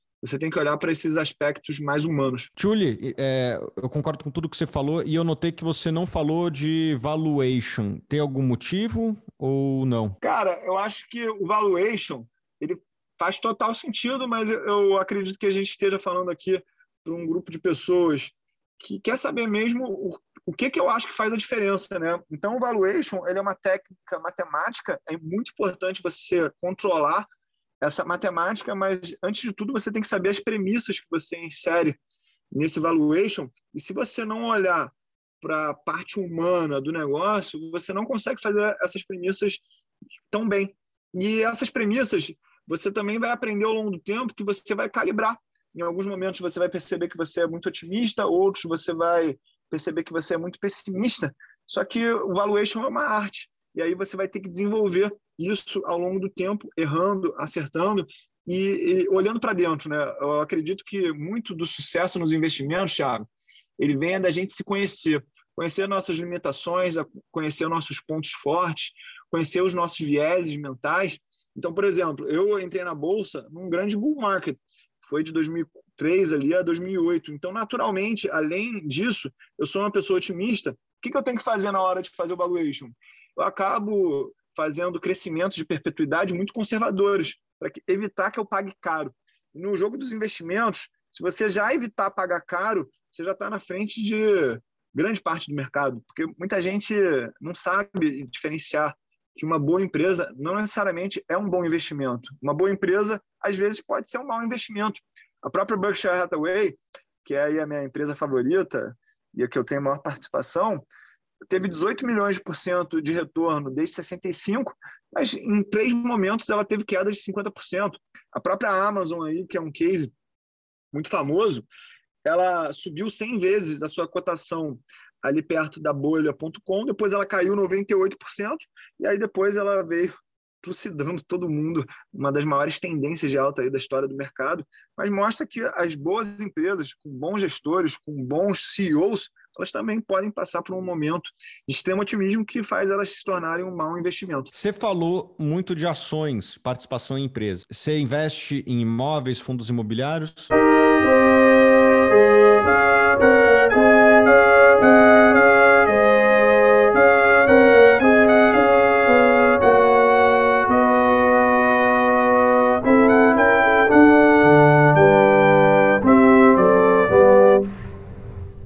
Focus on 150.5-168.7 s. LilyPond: <<
  \new Staff \with { instrumentName = "trumpet" } { \time 4/4 \tempo 4 = 112 dis''1 | f''4 fis''4 gis''4 f''4 | fis''4 f''4 dis''2 | f''4 fis''4 gis''8 fis''8 f''4~ |
f''4 fis''2 dis''4~ | dis''2. e''8 fis''8 | g''4 fis''2 g''4~ | g''4 e''4 d''2 | }
  \new Staff \with { instrumentName = "horn" } { \time 4/4 ais'4 c''2. | cis''2 dis''4 cis''4 | dis''4 cis''4 c''2 | cis''2 dis''4 cis''4~ |
cis''2. b'4~ | b'2. a'4 | ais'8 a'2~ a'8 b'4~ | b'4 g'4 a'4 g'4 | }
  \new Staff \with { instrumentName = "trombone" } { \time 4/4 g'2. gis'4~ | gis'4 ais'4 gis'2~ | gis'1~ | gis'4 ais'4 gis'2~ |
gis'4 fis'2.~ | fis'2. e'4~ | e'4 d'2.~ | d'4 c'2 b4 | }
  \new Staff \with { instrumentName = "tuba" } { \time 4/4 dis'4 c'2 gis4 | cis'4 c'8 ais8 c'4 cis'4 | c'4 cis'4 gis2 | cis'4 c'8 ais8 c'4 cis'4 |
b4 ais2 b4~ | b2. c'4 | cis'4 d'4 d4 g4~ | g4 c'4 fis4 g4 | }
>>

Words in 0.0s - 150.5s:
você tem que olhar para esses aspectos mais humanos. Julie, é, eu concordo com tudo que você falou e eu notei que você não falou de valuation. Tem algum motivo ou não? Cara, eu acho que o valuation ele faz total sentido, mas eu acredito que a gente esteja falando aqui para um grupo de pessoas que quer saber mesmo o, o que, que eu acho que faz a diferença, né? Então, o valuation ele é uma técnica matemática, é muito importante você controlar essa matemática, mas antes de tudo você tem que saber as premissas que você insere nesse valuation. E se você não olhar para a parte humana do negócio, você não consegue fazer essas premissas tão bem. E essas premissas você também vai aprender ao longo do tempo que você vai calibrar. Em alguns momentos você vai perceber que você é muito otimista, outros você vai perceber que você é muito pessimista. Só que o valuation é uma arte. E aí você vai ter que desenvolver isso ao longo do tempo, errando, acertando e, e olhando para dentro. Né? Eu acredito que muito do sucesso nos investimentos, Thiago, ele vem da gente se conhecer, conhecer nossas limitações, conhecer nossos pontos fortes, conhecer os nossos vieses mentais. Então, por exemplo, eu entrei na bolsa num grande bull market, foi de 2003 ali a 2008. Então, naturalmente, além disso, eu sou uma pessoa otimista. O que, eu tenho que fazer na hora de fazer o valuation? Eu acabo fazendo crescimentos de perpetuidade muito conservadores, para evitar que eu pague caro. no jogo dos investimentos, se você já evitar pagar caro, você já está na frente de grande parte do mercado, porque muita gente não sabe diferenciar que uma boa empresa não necessariamente é um bom investimento. Uma boa empresa, às vezes, pode ser um mau investimento. A própria Berkshire Hathaway, que é a minha empresa favorita e a que eu tenho maior participação, teve 18 milhões por cento de retorno desde 65, mas em três momentos ela teve queda de 50%. A própria Amazon aí, que é um case muito famoso, ela subiu 100 vezes a sua cotação ali perto da bolha.com, depois ela caiu 98%, e aí depois ela veio trucidando todo mundo, uma das maiores tendências de alta aí da história do mercado, mas mostra que as boas empresas, com bons gestores, com bons CEOs, elas também podem passar por um momento de extremo otimismo que faz elas se tornarem um mau investimento. Você falou muito de ações, participação em empresas. Você investe em imóveis, fundos imobiliários?